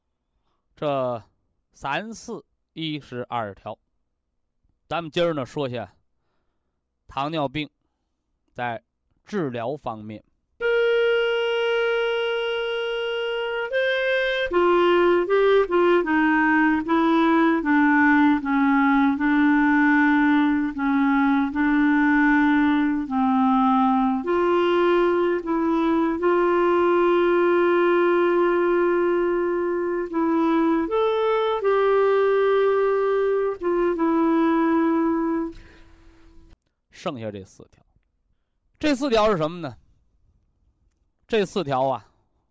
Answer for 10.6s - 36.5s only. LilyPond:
\new Staff \with { instrumentName = "clarinet" } { \time 4/4 \tempo 4 = 77 ais'1 | c''4 f'4 g'8 f'8 dis'4 | e'4 d'4 cis'4 d'4~ | d'4 cis'4 d'2 |
c'4. f'4. e'4 | f'1~ | f'4 e'4 a'4 g'4~ | g'4. f'8 e'2 | }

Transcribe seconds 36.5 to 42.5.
剩下这四条。这四条是什么呢？这四条啊